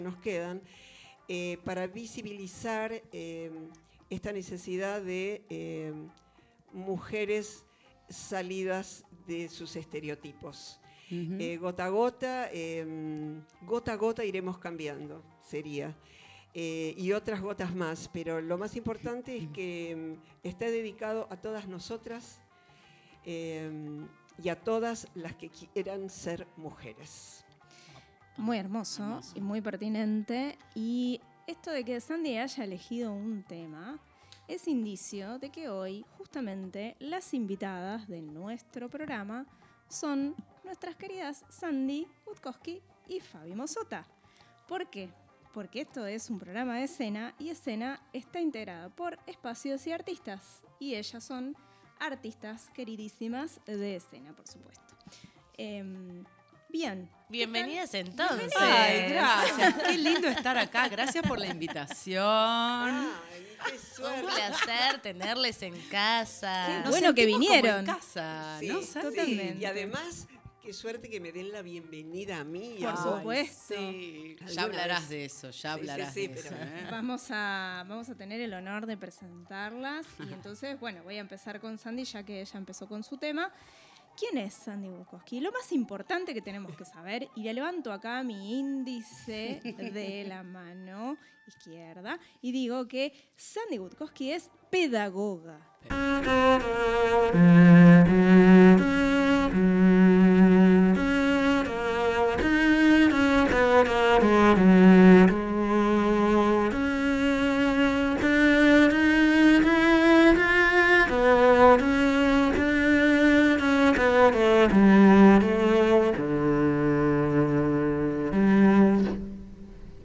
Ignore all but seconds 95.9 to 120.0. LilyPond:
\new Staff \with { instrumentName = "cello" } { \time 4/4 \tempo 4 = 83 cis'8 c'8 ais4 f4 fis4 | cis'4 fis2 cis'4 | ais4 dis'4 cis'8 b8 ais8 gis8 | fis4 gis2 cis'4~ |
cis'4 d'4 dis'4 e'4 | f'4 b4 cis'4 d'4~ | d'8 cis'8 b8 a8 g4 a4 | d2. g4 | }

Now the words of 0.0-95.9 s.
nos quedan, eh, para visibilizar eh, esta necesidad de eh, mujeres salidas de sus estereotipos. Eh, gota a gota, eh, gota a gota iremos cambiando, sería. Eh, y otras gotas más, pero lo más importante es que mm, está dedicado a todas nosotras eh, y a todas las que quieran ser mujeres. Muy hermoso, y muy pertinente. Y esto de que Sandy haya elegido un tema es indicio de que hoy justamente las invitadas de nuestro programa son nuestras queridas Sandy Gutkowski y Fabi Mosota. ¿Por qué? Porque esto es un programa de escena y escena está integrada por espacios y artistas. Y ellas son artistas queridísimas de escena, por supuesto. Em, bien. Bienvenidas entonces. Ay, gracias. Qué lindo estar acá. Gracias por la invitación. Un placer tenerles en casa. Qué bueno que vinieron. en casa, Sí, ¿no, sí, Sandy? Y además, qué suerte que me den la bienvenida a mí. Por supuesto. Sí, ya hablarás vez. de eso, ya Sí, sí, hablarás sí, de pero- eso. ¿eh? Vamos a, vamos a tener el honor de presentarlas y entonces, bueno, voy a empezar con Sandy ya que ella empezó con su tema. ¿Quién es Sandy Bukowski? Lo más importante que tenemos que saber, y le levanto acá mi índice de la mano izquierda y digo que Sandy Bukowski es pedagoga.